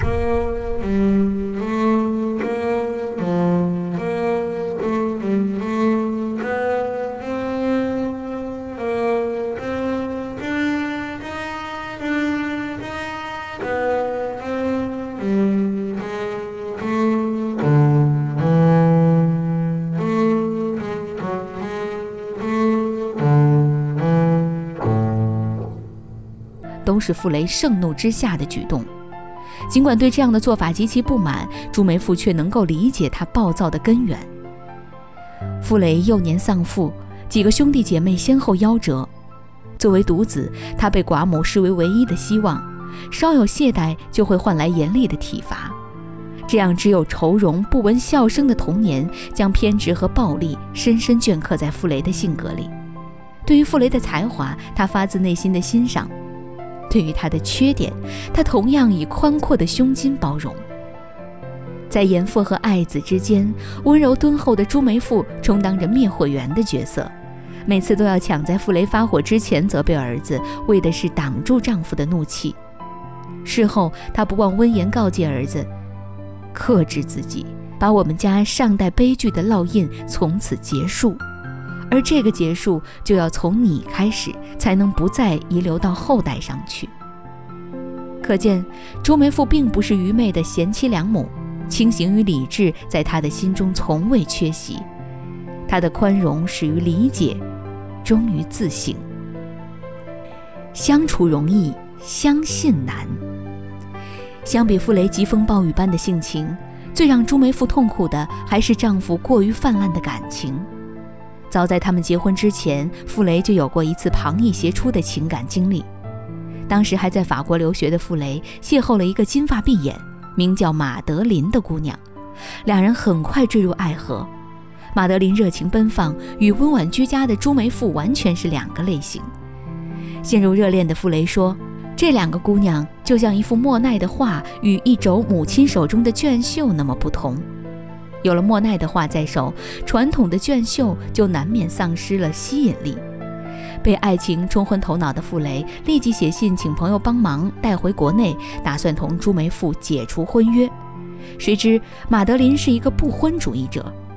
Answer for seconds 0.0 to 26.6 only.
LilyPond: \new Staff \with { instrumentName = "double bass" } { \time 4/4 \tempo 4 = 75 ais4 g4 a4 ais4 | f4 ais4 a8 g8 a4 | b4 c'2 ais4 | c'4 d'4 dis'4 d'4 |
dis'4 b4 c'4 g4 | gis4 a4 d4 e4~ | e4 a4 gis8 fis8 gis4 | a4 d4 e4 a,4 | }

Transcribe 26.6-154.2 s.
都是傅雷盛怒之下的举动。尽管对这样的做法极其不满，朱梅馥却能够理解他暴躁的根源。傅雷幼年丧父，几个兄弟姐妹先后夭折，作为独子，他被寡母视为唯一的希望，稍有懈怠就会换来严厉的体罚。这样只有愁容不闻笑声的童年，将偏执和暴力深深镌刻在傅雷的性格里。对于傅雷的才华，他发自内心的欣赏；对于他的缺点，他同样以宽阔的胸襟包容。在严父和爱子之间，温柔敦厚的朱梅馥充当着灭火员的角色，每次都要抢在傅雷发火之前责备儿子，为的是挡住丈夫的怒气。事后，她不忘温言告诫儿子：“克制自己，把我们家上代悲剧的烙印从此结束。而这个结束，就要从你开始，才能不再遗留到后代上去。”可见，朱梅馥并不是愚昧的贤妻良母。清醒与理智在他的心中从未缺席，他的宽容始于理解，忠于自省。相处容易，相信难。相比傅雷疾风暴雨般的性情，最让朱梅馥痛苦的还是丈夫过于泛滥的感情。早在他们结婚之前，傅雷就有过一次旁逸斜出的情感经历。当时还在法国留学的傅雷，邂逅了一个金发碧眼。名叫马德琳的姑娘，两人很快坠入爱河。马德琳热情奔放，与温婉居家的朱梅馥完全是两个类型。陷入热恋的傅雷说：“这两个姑娘就像一幅莫奈的画与一轴母亲手中的卷绣那么不同。有了莫奈的画在手，传统的卷绣就难免丧失了吸引力。”被爱情冲昏头脑的傅雷立即写信请朋友帮忙带回国内，打算同朱梅馥解除婚约。谁知马德琳是一个不婚主义者，